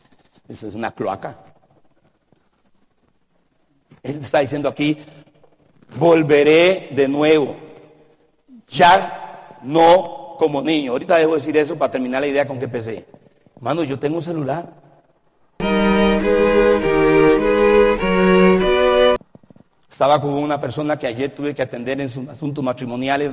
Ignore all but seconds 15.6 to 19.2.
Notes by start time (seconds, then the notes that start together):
15.60 G3 D#4 A#4 D#5
16.21 G#3 G#4 B4
16.80 D#3 G4 A#4
17.36 G#3 G#4 B4
17.98 F#3 F#4 A#4 C#5
18.59 B3 B4 D5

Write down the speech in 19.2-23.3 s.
Estaba con una persona que ayer tuve que atender en sus asuntos matrimoniales.